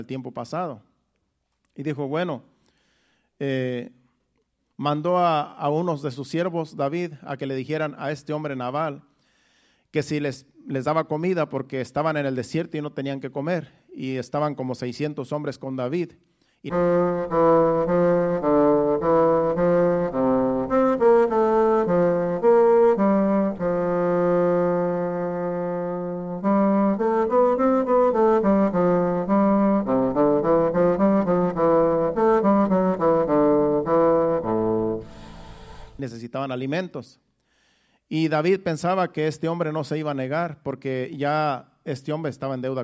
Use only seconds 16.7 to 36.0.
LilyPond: \new Staff \with { instrumentName = "bassoon" } { \time 4/4 \tempo 4 = 105 f4 e4 f4 d4 | e4 f4 c4 c'8 ais8 | a4 f4 ais4 g4 | f1~ |
f4 g4 a8 b8 c'8 b8 | a8 g8 f4 g4 c8 d8 | e8 f8 g8 f8 e4 a8 g8 | fis8 e8 d4 e4 a,4 | }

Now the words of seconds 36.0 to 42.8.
necesitaban alimentos. Y David pensaba que este hombre no se iba a negar porque ya este hombre estaba en deuda